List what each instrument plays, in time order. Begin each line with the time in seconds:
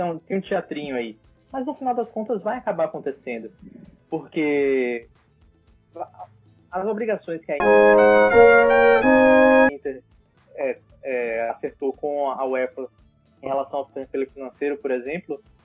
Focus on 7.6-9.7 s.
7.60 tuba G#3, trombone D#4, horn C5, trumpet G#5
7.97 trumpet F#5
8.30 tuba A#3, trombone A#4, horn C#5, trumpet F5
8.69 trumpet G5
9.01 tuba C4, trombone D#4, horn C5, trumpet G#5